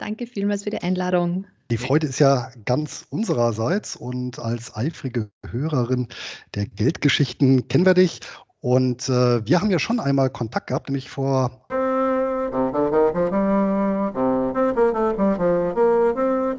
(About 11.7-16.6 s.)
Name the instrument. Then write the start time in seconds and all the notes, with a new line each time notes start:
bassoon
11.70 C4
12.51 C3
12.72 D3
12.91 D#3
13.13 F3
13.30 G3
14.13 C3
14.53 C4
14.75 A#3
14.92 A3
15.17 G3
15.37 F3
15.74 A#3
16.14 C4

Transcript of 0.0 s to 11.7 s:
Danke vielmals für die Einladung. Die Freude ist ja ganz unsererseits und als eifrige Hörerin der Geldgeschichten kennen wir dich. Und äh, wir haben ja schon einmal Kontakt gehabt, nämlich vor